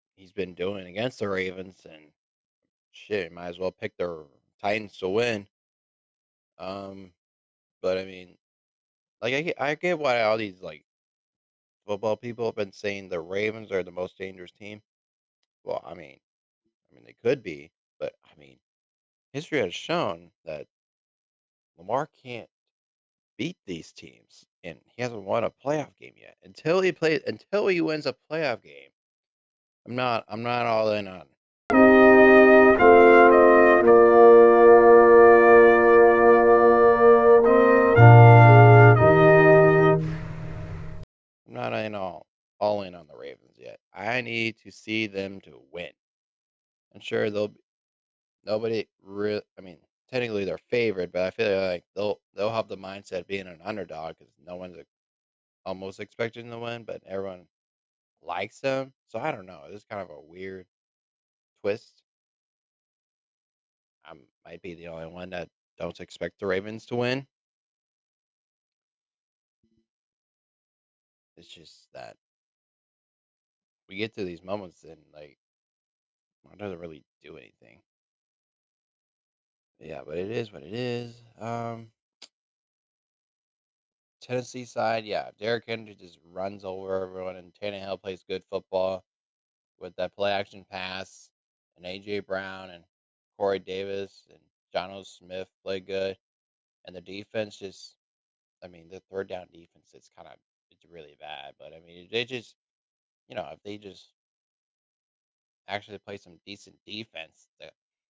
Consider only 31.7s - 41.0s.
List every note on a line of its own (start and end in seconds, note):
31.70 32.75 C4
31.70 32.73 D#4
31.70 32.77 G4
31.70 32.76 D#5
32.77 33.80 A3
32.77 33.81 C4
32.77 36.91 F4
32.77 33.30 F5
33.31 33.82 D#5
33.80 37.94 A#3
33.80 37.43 A#3
33.80 37.44 D5
36.91 38.45 A#4
37.44 37.97 C4
37.44 37.95 D#5
37.95 39.00 A#2
37.95 38.97 D4
37.95 38.95 F5
38.45 38.97 G#4
38.95 40.03 D#3
38.95 40.00 D#4
38.95 40.01 G4
38.95 39.98 D#5